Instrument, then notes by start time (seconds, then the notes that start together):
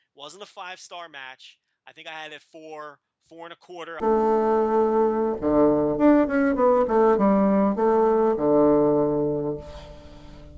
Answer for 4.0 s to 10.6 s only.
bassoon
4.00 A3
5.40 D3
5.97 D4
6.27 C#4
6.55 B3
6.87 A3
7.17 G3
7.75 A3
8.36 D3